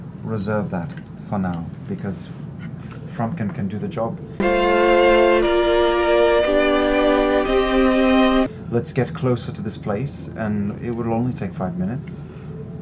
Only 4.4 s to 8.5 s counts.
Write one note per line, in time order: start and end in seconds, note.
4.40 5.44 A3
4.40 6.43 F4
4.40 5.41 C5
4.40 5.41 F5
5.41 6.43 A#3
5.41 6.43 A#4
5.41 7.44 D5
6.43 7.44 B3
6.43 7.45 D4
6.43 8.46 G4
7.44 8.46 C4
7.44 8.46 D#5